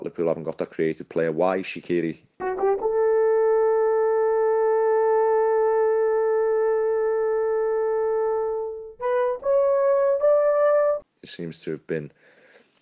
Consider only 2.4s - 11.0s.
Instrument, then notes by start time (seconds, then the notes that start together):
horn
2.40 F#4
2.59 G4
2.81 A4
8.99 B4
9.42 C#5
10.20 D5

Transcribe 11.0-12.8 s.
seems to have been